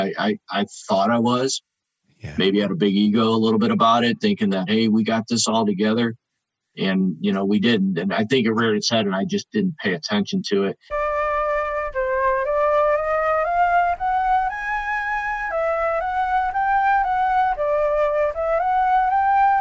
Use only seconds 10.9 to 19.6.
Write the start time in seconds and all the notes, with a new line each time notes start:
10.90 D5
11.94 C5
12.45 D5
12.96 D#5
13.44 F5
13.98 F#5
14.49 G#5
15.51 E5
16.00 F#5
16.53 G5
17.03 F#5
17.56 D5
18.34 E5
18.59 F#5
19.10 G5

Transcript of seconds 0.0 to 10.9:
I I, I thought I was, yeah. maybe had a big ego a little bit about it, thinking that hey, we got this all together and you know we didn't. And i think it reared its head and i just didn't pay attention to it.